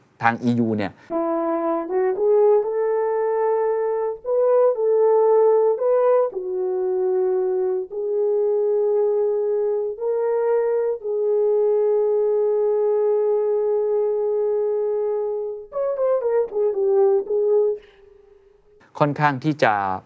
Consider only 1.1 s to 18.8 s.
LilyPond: \new Staff \with { instrumentName = "horn" } { \time 4/4 \tempo 4 = 115 e'4. fis'8 gis'4 a'4~ | a'2 b'4 a'4~ | a'4 b'4 fis'2~ | fis'4 gis'2.~ |
gis'4 ais'2 gis'4~ | gis'1~ | gis'1 | cis''8 c''8 ais'8 gis'8 g'4 gis'4 | }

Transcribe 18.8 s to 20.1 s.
ค่อนข้างที่จะ